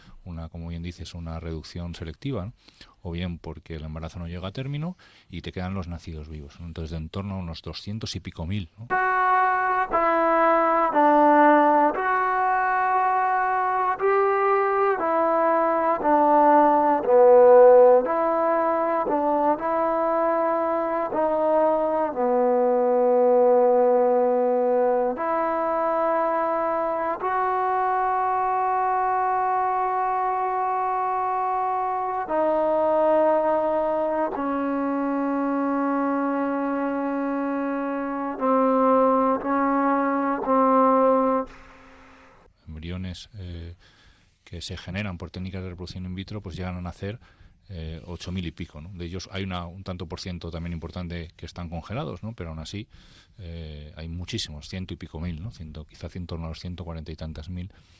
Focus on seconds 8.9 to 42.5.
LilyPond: \new Staff \with { instrumentName = "trombone" } { \time 4/4 \tempo 4 = 59 fis'4 e'4 d'4 fis'4~ | fis'4 g'4 e'4 d'4 | b4 e'4 d'8 e'4. | dis'4 b2. |
e'2 fis'2~ | fis'2. dis'4~ | dis'4 cis'2.~ | cis'4 c'4 cis'4 c'4 | }